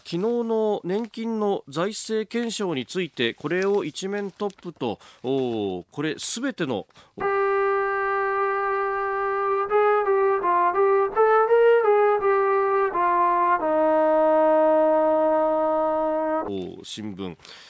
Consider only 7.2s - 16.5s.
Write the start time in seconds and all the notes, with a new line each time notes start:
7.20 G4
9.69 G#4
10.05 G4
10.42 F4
10.74 G4
11.15 A4
11.48 A#4
11.83 G#4
12.20 G4
12.93 F4
13.60 D#4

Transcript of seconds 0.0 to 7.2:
昨日の年金の財政検証についてこれを一面トップとおこれすべての